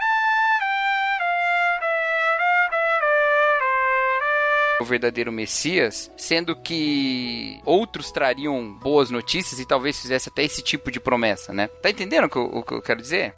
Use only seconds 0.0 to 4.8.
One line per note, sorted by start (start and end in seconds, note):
0.00 0.60 A5
0.60 1.19 G5
1.19 1.79 F5
1.81 2.38 E5
2.38 2.68 F5
2.71 3.00 E5
3.00 3.60 D5
3.60 4.20 C5
4.20 4.80 D5